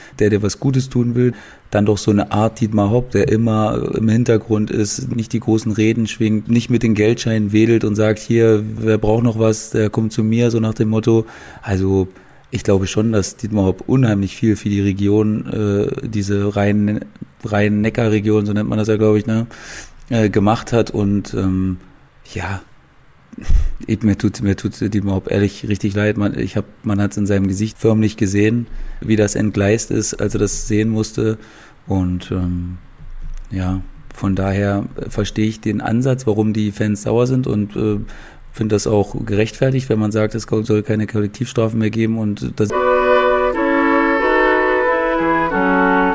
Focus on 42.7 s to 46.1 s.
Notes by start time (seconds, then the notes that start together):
42.70 B3 F#4 B4 D5
43.52 C#4 E4 A4 C#5
44.18 D#4 F#4 B4
44.86 E4
45.17 E3 G#4
45.49 F#3 C#4 F#4 A4